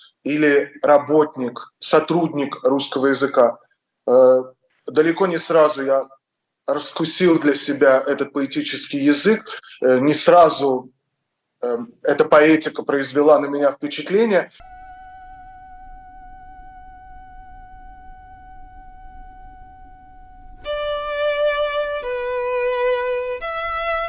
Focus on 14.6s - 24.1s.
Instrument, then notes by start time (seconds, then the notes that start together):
violin
14.60 F#5
20.64 D5
22.02 B4
23.41 E5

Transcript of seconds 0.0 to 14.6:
или работник, сотрудник русского языка. Э, далеко не сразу я раскусил для себя этот поэтический язык, не сразу эта поэтика произвела на меня впечатление.